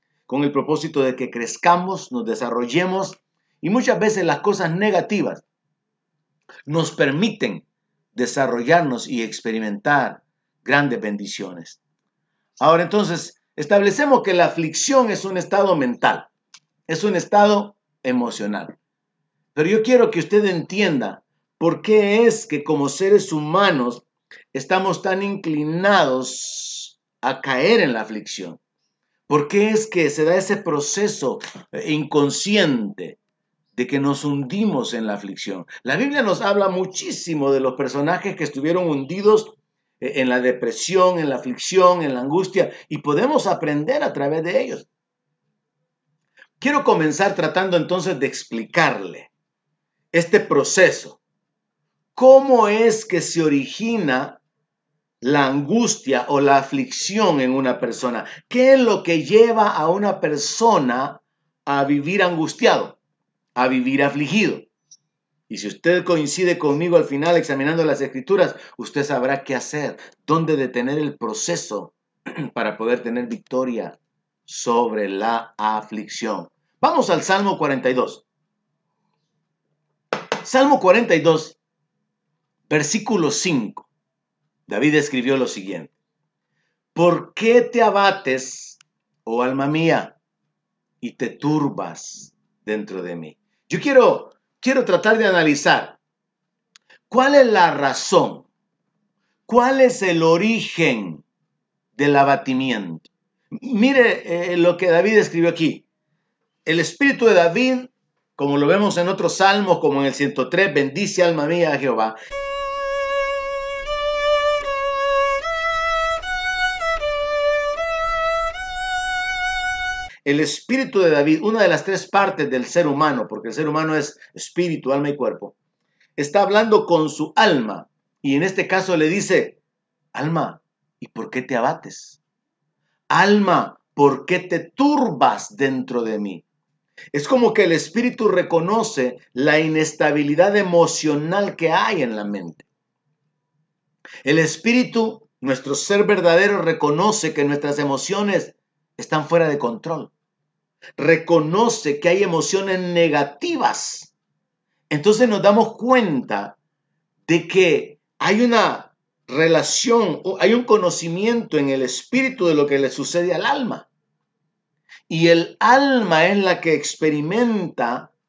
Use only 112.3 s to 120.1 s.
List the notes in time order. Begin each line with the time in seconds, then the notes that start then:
112.30 C#5
113.85 D5
114.63 C#5
115.41 E5
116.22 F#5
116.79 E5
116.99 D5
117.76 E5
118.53 F#5